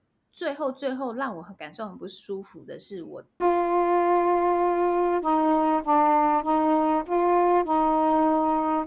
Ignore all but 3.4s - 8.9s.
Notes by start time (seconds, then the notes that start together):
3.40 F4
5.21 D#4
5.83 D4
6.42 D#4
7.06 F4
7.64 D#4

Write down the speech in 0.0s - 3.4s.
最后最后让我感受很不舒服的是我，